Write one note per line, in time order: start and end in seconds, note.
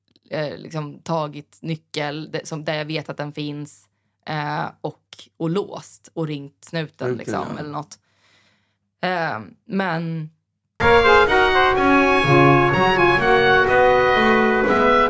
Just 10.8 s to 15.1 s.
10.80 11.25 A#3
10.80 11.04 A#4
10.80 11.03 C#5
10.80 11.27 F5
11.03 11.27 G#4
11.03 11.27 C5
11.26 11.74 D#4
11.26 12.23 F#4
11.26 11.53 A#4
11.26 11.75 F#5
11.53 11.77 C5
11.75 12.24 C#4
11.75 13.69 C#5
11.75 12.71 G#5
12.24 12.72 C#3
12.24 12.73 F4
12.73 13.18 F#3
12.73 12.94 F#4
12.73 12.97 A#5
12.94 13.18 F4
12.94 13.20 G#5
13.18 13.66 A#3
13.18 14.65 F#4
13.18 13.67 F#5
13.67 14.15 B3
13.67 15.10 B4
13.67 14.63 D#5
14.15 14.63 A3
14.65 15.10 G#3
14.65 15.10 B3
14.65 15.10 E5